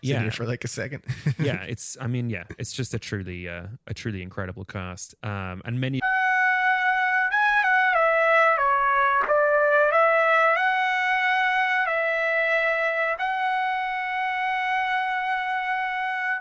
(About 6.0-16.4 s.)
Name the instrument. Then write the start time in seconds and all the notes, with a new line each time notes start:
trumpet
6.00 F#5
7.30 G#5
7.63 F#5
7.94 E5
8.57 C#5
9.27 D5
9.91 E5
10.56 F#5
11.86 E5
13.18 F#5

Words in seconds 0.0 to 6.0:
Yeah. for like a second. yeah, it's. I mean, yeah, it's just a truly, uh, a truly incredible cast, um, and many